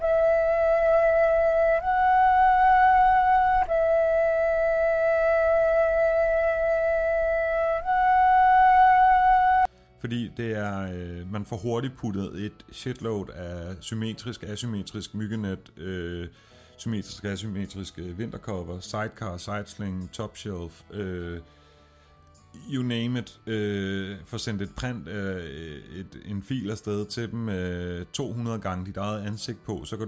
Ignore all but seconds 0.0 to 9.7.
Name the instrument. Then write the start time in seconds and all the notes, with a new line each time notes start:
flute
0.00 E5
1.80 F#5
3.67 E5
7.82 F#5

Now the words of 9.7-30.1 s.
fordi det er, øh, man får hurtigt puttet et shitload af symmetrisk, asymmetrisk myggenet, øh, symmetrisk, asymmetrisk øh, vintercover, sidecar, sidesling, top shelf, øh, you name it, øh, får sendt et print øh, et, en fil afsted til dem øh, 200 gange dit eget ansigt på, så kan